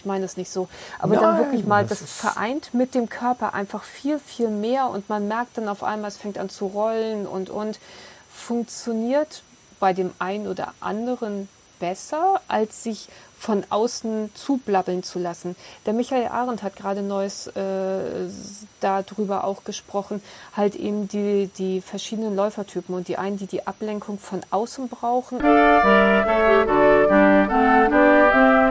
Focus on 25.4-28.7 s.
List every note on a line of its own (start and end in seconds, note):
25.40 25.81 D4
25.40 25.82 A4
25.40 26.26 D5
25.40 25.84 F5
25.82 26.24 G3
25.82 26.24 A#4
25.82 26.67 E5
26.24 26.67 A3
26.24 26.45 A4
26.24 26.66 C#5
26.46 26.65 G4
26.65 27.08 D3
26.65 27.06 F#4
26.65 27.07 A4
26.65 27.49 D5
27.07 27.50 G3
27.07 27.47 D4
27.07 27.48 G4
27.47 27.90 A3
27.47 27.86 C4
27.47 27.89 A4
27.47 27.90 F#5
27.86 28.32 B3
27.86 28.27 D4
27.86 28.71 G4
27.86 28.31 D5
28.31 28.71 C4
28.31 28.71 E5